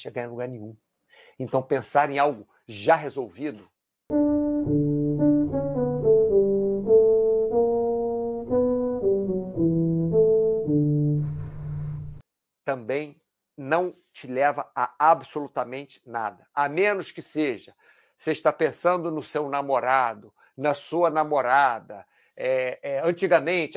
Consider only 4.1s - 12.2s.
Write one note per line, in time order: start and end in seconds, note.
4.10 4.65 D4
4.65 5.18 D3
5.18 5.45 D4
5.51 5.74 C#4
5.74 6.02 B3
6.03 6.29 A3
6.29 6.83 G3
6.86 7.50 A3
7.50 8.46 A#3
8.49 9.01 B3
9.01 9.26 G3
9.26 9.54 F#3
9.56 10.11 E3
10.11 10.65 A3
10.65 11.19 D3